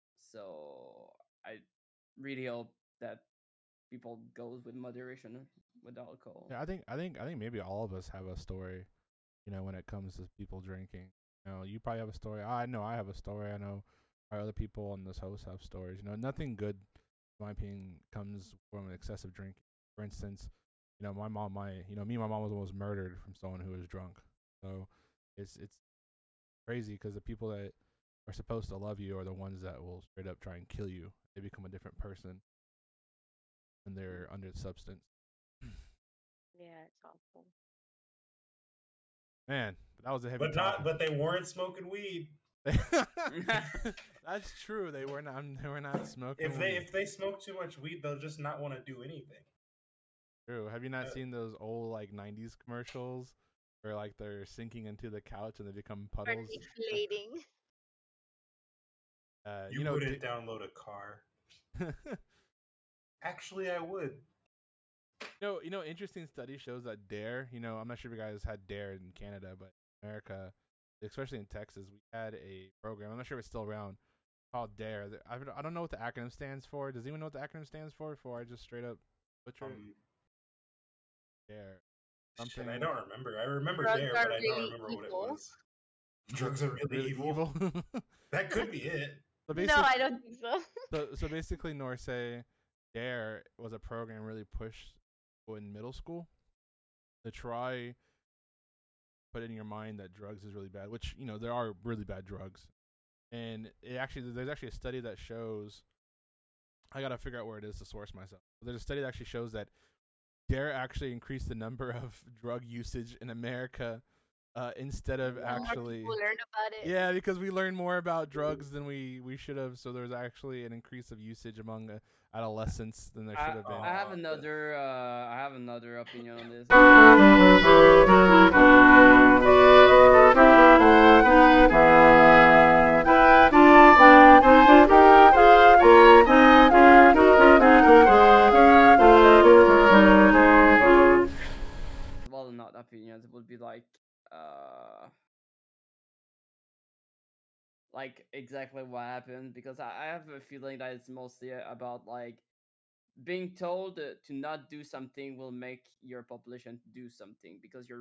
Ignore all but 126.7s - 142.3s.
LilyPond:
<<
  \new Staff \with { instrumentName = "flute" } { \time 4/4 \tempo 4 = 132 b'2 cis''2 | b'2 d''4 dis''4 | e''4 fis''2 e''4~ | e''2 g''4 a''4 |
g''4 gis''4 g''4 f''4 | ais''4 gis''4 f''4 dis''4 | fis''2 f''4. dis''8 | cis''2 c''4 cis''4 | }
  \new Staff \with { instrumentName = "oboe" } { \time 4/4 fis'4 b'2 ais'4 | fis'2 b'4. a'8 | g'4 c''4 b'4 gis'4~ | gis'2 b'4 d''4~ |
d''4 c''4 ais'4 c''4 | cis''4 dis''4 gis'4 ais'4 | gis'8 ais'8 c''4 cis''4 c''4 | ais'2 gis'2 | }
  \new Staff \with { instrumentName = "clarinet" } { \time 4/4 d'2 g'4 fis'8 e'8 | d'2 fis'2 | e'2 dis'4 b4~ | b2 e'4 f'4 |
d'4 dis'8 f'8 g'4 gis'4 | f'4 dis'4 f'4 fis'8 f'8 | dis'4 gis'2 f'4~ | f'4 dis'2 f'4 | }
  \new Staff \with { instrumentName = "bassoon" } { \time 4/4 b8 a8 g8 fis8 e4 fis4 | b,2. b4 | c'8 b8 a4 b4 e4~ | e2 e'4 d'4 |
b4 c'8 d'8 dis'4 f'4 | ais4 c'4 cis'4 dis'8 cis'8 | c'8 ais8 gis4 cis'4 a4 | ais8 gis8 g4 gis4 cis4 | }
>>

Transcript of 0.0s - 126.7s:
So I really hope that people goes with moderation with alcohol. Yeah, I think I think I think maybe all of us have a story, you know, when it comes to people drinking. You know, you probably have a story. I know I have a story. I know our other people on this host have stories. You know, nothing good, in my opinion, comes from excessive drinking. For instance, you know, my mom, my you know, me, and my mom was almost murdered from someone who was drunk. So it's it's crazy because the people that are supposed to love you are the ones that will straight up try and kill you. They become a different person when they're under the substance. Yeah, it's awful. Man, that was a heavy But not. topic. But they weren't smoking weed. That's true. They were not. They were not smoking. If they weed. if they smoke too much weed, they'll just not want to do anything. true. Have you not uh, seen those old like '90s commercials where like they're sinking into the couch and they become puddles? deflating. Uh, You, you know, wouldn't di- download a car. Actually, I would. you know, you know, interesting study shows that Dare. You know, I'm not sure if you guys had Dare in Canada, but America, especially in Texas, we had a program. I'm not sure if it's still around called Dare. I don't- I don't know what the acronym stands for. Does anyone know what the acronym stands for? Before I just straight up butcher it? Um, Dare. shit, Something- I don't remember. I remember Drugs there, are but I don't really remember what it was. Drugs are really, evil. evil. That could be it. so no, I don't think so. so so basically Norsay Dare was a program really pushed in middle school to try put in your mind that drugs is really bad, which you know there are really bad drugs, and it actually there's actually a study that shows. I gotta figure out where it is to source myself. There's a study that actually shows that Dare actually increased the number of drug usage in America uh, instead of More More actually. learn about it. Yeah, because we learned more about drugs than we, we should have. So there's actually an increase of usage among uh, adolescents than there should I, have been. I have another uh I have another opinion on this.